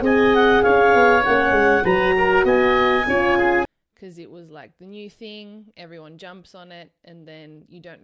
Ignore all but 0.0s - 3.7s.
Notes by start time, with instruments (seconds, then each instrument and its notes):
0.00 tuba C4, horn G#4, oboe D#5, clarinet G#5
0.34 clarinet F#5
0.62 tuba C#4, oboe C#5, clarinet F5
0.94 tuba B3
1.22 tuba A#3, horn C#4, clarinet F#5
1.51 tuba G#3
1.81 tuba F#3, horn F#4, oboe B4, clarinet A#5
2.17 oboe A#4
2.44 tuba B3, oboe D#5, clarinet G#5
3.07 tuba C#4, horn F4, oboe C#5
3.37 oboe G#4